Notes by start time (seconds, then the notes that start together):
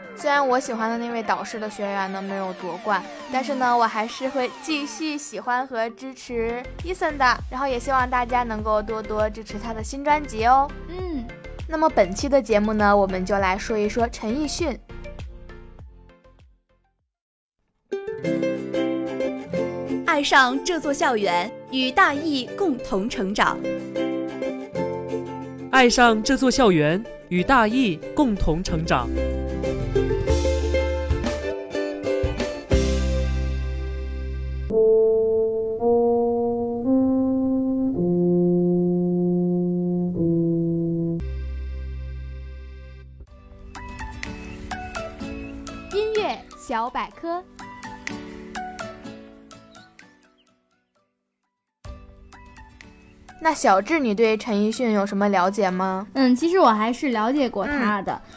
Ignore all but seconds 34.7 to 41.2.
34.70 A3
35.79 A#3
36.84 C4
37.96 F3
40.16 E3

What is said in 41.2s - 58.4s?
小百科。那小智，你对陈奕迅有什么了解吗？嗯，其实我还是了解过他的。